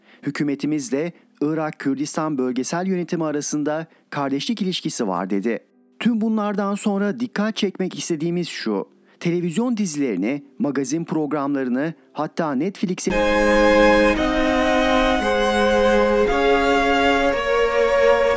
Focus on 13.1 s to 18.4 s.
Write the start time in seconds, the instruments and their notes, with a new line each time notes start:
13.10 cello G#3, viola D#4, violin C5 G#5
14.15 cello C4, violin D#5 F#5
15.19 cello G#3, viola G#4, violin C5
16.26 cello C#4, violin C#5 F5
17.32 cello A#3, viola A#4, violin C#5